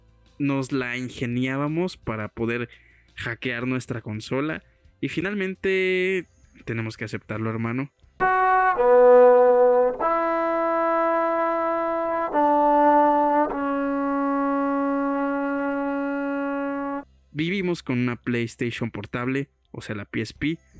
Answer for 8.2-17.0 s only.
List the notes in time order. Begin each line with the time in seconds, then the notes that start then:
8.20 F#4
8.76 B3
10.00 E4
12.32 D4
13.50 C#4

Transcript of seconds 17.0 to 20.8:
Vivimos con una PlayStation portable, o sea, la PSP,